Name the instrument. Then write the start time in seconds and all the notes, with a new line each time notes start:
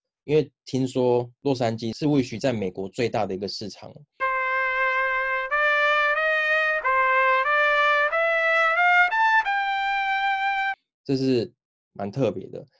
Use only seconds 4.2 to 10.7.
trumpet
4.20 C5
5.50 D5
6.15 D#5
6.83 C5
7.44 D5
8.11 E5
8.76 F5
9.11 A5
9.44 G5